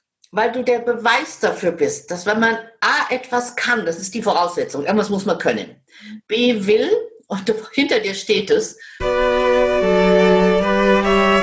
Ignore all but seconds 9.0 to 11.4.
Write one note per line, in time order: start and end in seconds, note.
9.00 9.81 B3
9.00 10.61 F#4
9.00 9.81 B4
9.00 11.03 D5
9.81 10.59 F#3
9.81 10.61 A4
10.59 11.41 G3
10.59 11.42 G4
10.59 11.02 B4
11.03 11.42 C#5
11.03 11.42 E5